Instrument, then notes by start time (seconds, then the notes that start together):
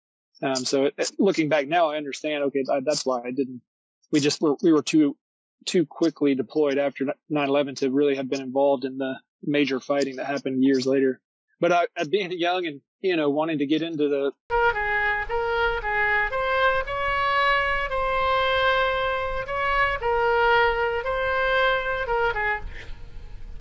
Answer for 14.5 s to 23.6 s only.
oboe
14.50 A#4
14.73 G#4
15.29 A#4
15.82 G#4
16.31 C5
16.86 C#5
17.89 C5
19.46 C#5
20.00 A#4
21.04 C5
22.07 A#4
22.34 G#4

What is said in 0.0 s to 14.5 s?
Um, so it, it- looking back now, I understand. Okay, I, that's why I didn't. We just were we were too too quickly deployed after 9/11 to really have been involved in the major fighting that happened years later. But I, being young and you know wanting to get into the